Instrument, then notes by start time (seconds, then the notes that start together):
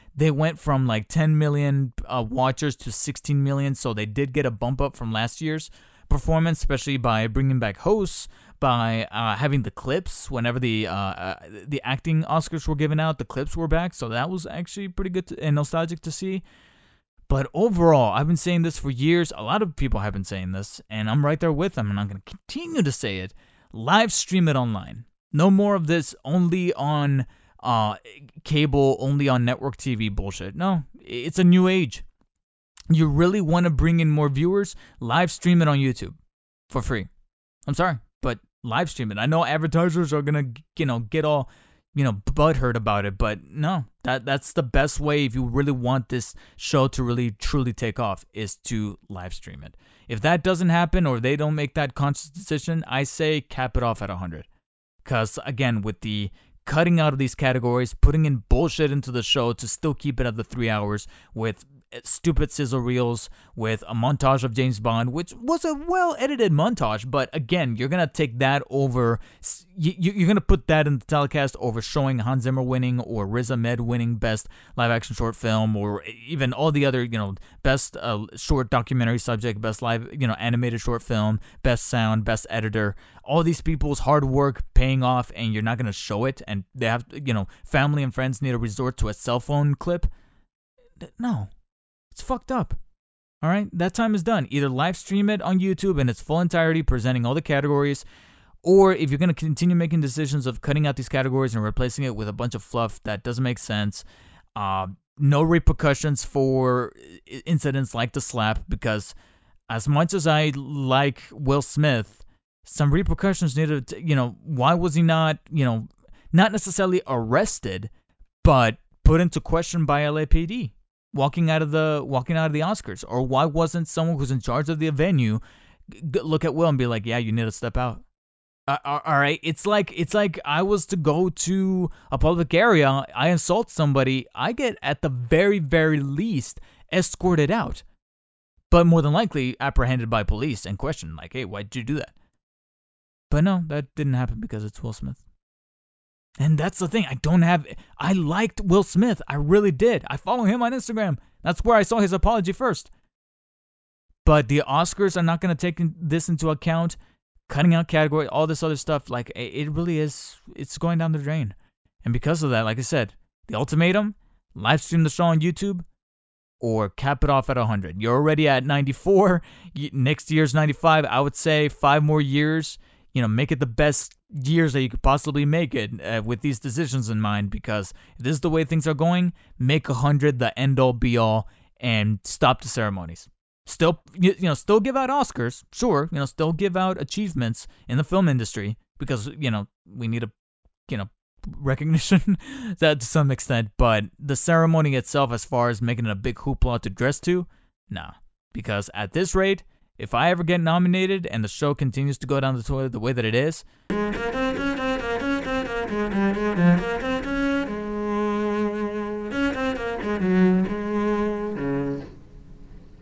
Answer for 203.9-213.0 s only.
cello
203.90 G#3
204.16 A#3
204.33 C4
204.57 C#4
204.77 C4
204.99 A#3
205.20 C#4
205.45 C4
205.66 A#3
205.89 G#3
206.12 G3
206.34 G#3
206.56 F3
206.78 A#3
207.01 C4
207.23 C#4
207.67 G#3
209.31 C#4
209.54 C4
209.76 A#3
210.02 G#3
210.20 F#3
210.68 G#3
211.56 C#3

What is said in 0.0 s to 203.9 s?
they went from like 10 million uh, watchers to 16 million, so they did get a bump up from last year's performance, especially by bringing back hosts, by uh, having the clips whenever the uh, uh, the acting Oscars were given out, the clips were back, so that was actually pretty good to, and nostalgic to see. But overall, I've been saying this for years. A lot of people have been saying this, and I'm right there with them, and I'm going to continue to say it. Live stream it online. No more of this only on uh, cable only on network TV bullshit. No, it's a new age. You really want to bring in more viewers? Live stream it on YouTube for free. I'm sorry, but live stream it. I know advertisers are gonna, you know, get all, you know, butthurt about it, but no, that that's the best way if you really want this show to really truly take off is to live stream it. If that doesn't happen or they don't make that conscious decision, I say cap it off at 100. Cuz again, with the cutting out of these categories, putting in bullshit into the show to still keep it at the three hours with stupid sizzle reels with a montage of James Bond, which was a well edited montage. But again, you're gonna take that over. You, are gonna put that in the telecast over showing Hans Zimmer winning or Riz Ahmed winning best live action short film, or even all the other you know best uh, short documentary subject, best live you know animated short film, best sound, best editor. All these people's hard work paying off, and you're not gonna show it, and they have you know family and friends need to resort to a cell phone clip. No, it's fucked up. All right, that time is done. Either live stream it on YouTube in its full entirety, presenting all the categories, or if you're going to continue making decisions of cutting out these categories and replacing it with a bunch of fluff that doesn't make sense, uh, no repercussions for incidents like the slap, because as much as I like Will Smith, some repercussions needed to, you know, why was he not, you know, not necessarily arrested, but put into question by LAPD? Walking out of the walking out of the Oscars? Or why wasn't someone who's in charge of the venue look at Will and be like, "Yeah, you need to step out." Uh, all right, it's like it's like I was to go to a public area, I insult somebody, I get at the very very least escorted out, but more than likely apprehended by police and questioned, like, "Hey, why did you do that?" But no, that didn't happen because it's Will Smith. And that's the thing. I don't have. I liked Will Smith. I really did. I follow him on Instagram. That's where I saw his apology first. But the Oscars are not going to take this into account. Cutting out category, all this other stuff. Like it really is. It's going down the drain. And because of that, like I said, the ultimatum: live stream the show on YouTube, or cap it off at 100. You're already at 94. Next year's 95. I would say five more years you know, make it the best years that you could possibly make it uh, with these decisions in mind. Because if this is the way things are going, make a hundred the end all be all, and stop the ceremonies. Still, you, you know, still give out Oscars, sure. You know, still give out achievements in the film industry because you know we need a, you know, recognition that to some extent. But the ceremony itself, as far as making it a big hoopla to dress to, nah. Because at this rate, if I ever get nominated and the show continues to go down the toilet the way that it is,